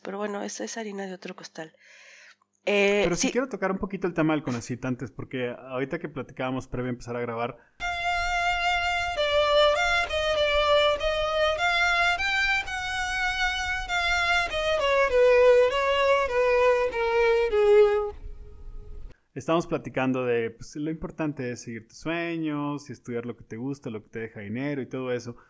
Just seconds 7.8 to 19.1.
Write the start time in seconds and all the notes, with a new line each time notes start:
7.80 F5
9.16 D5
9.75 F5
10.09 D#5
10.36 D5
11.00 D#5
11.58 F5
12.17 G5
12.66 F#5
13.87 F5
14.50 D#5
14.79 C#5
15.09 B4
15.70 C#5
16.28 B4
16.91 A#4
17.49 G#4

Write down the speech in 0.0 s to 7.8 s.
Pero bueno, esa es harina de otro costal. Eh, pero sí, quiero tocar un poquito el tema del CONACIT antes, porque ahorita que platicábamos previo a empezar a grabar,